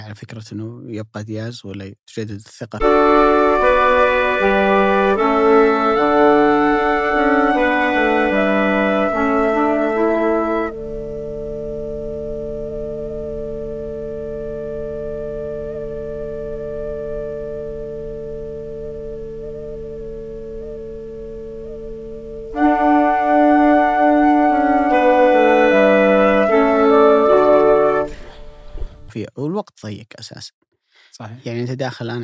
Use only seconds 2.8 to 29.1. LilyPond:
<<
  \new Staff \with { instrumentName = "flute" } { \time 4/4 \tempo 4 = 76 d''2. e''4 | fis''2. e''4~ | e''2 d''2~ | d''1~ |
d''1~ | d''1~ | d''4 fis''2.~ | fis''4 e''4. d''4. | }
  \new Staff \with { instrumentName = "clarinet" } { \time 4/4 a'4 b'2 a'4~ | a'2 b'2 | a'1~ | a'1~ |
a'1~ | a'1~ | a'1 | b'2 a'2 | }
  \new Staff \with { instrumentName = "saxophone" } { \time 4/4 fis'2 g'4 cis'4 | d'1 | cis'8 d'8 e'4 a2~ | a1~ |
a1~ | a1~ | a4 d'2.~ | d'2 cis'4 fis'4 | }
  \new Staff \with { instrumentName = "bassoon" } { \time 4/4 d'4 b4 g4 a4 | d4 d'8 cis'8 b8 a8 g4 | a2 d2~ | d1~ |
d1~ | d1~ | d4 d'2~ d'8 cis'8 | b8 a8 g4 a4 d4 | }
>>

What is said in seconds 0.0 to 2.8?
على فكرة إنه يبقى دياز ولا تجدد الثقة